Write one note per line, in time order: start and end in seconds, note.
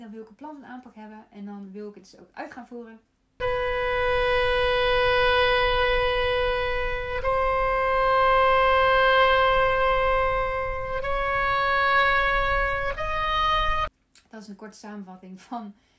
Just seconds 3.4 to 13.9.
3.40 7.21 B4
7.22 11.02 C5
11.02 12.92 C#5
12.96 13.88 D#5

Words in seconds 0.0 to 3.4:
Dan wil ik een plan en aanpak hebben. En dan wil ik het dus ook uit gaan voeren.